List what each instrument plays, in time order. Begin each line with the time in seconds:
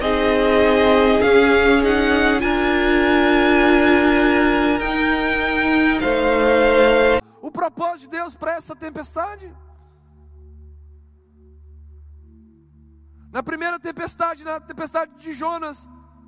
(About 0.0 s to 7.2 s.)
0.00 cello C4, viola D#4, violin G#4 D#5
1.21 viola C#4, cello C#4, violin F5
1.83 viola D#4, violin F#5
2.38 cello D4, viola F4, violin A#4 G#5
4.79 cello D#4, viola D#4, violin G5
6.00 cello A3, violin C5 F5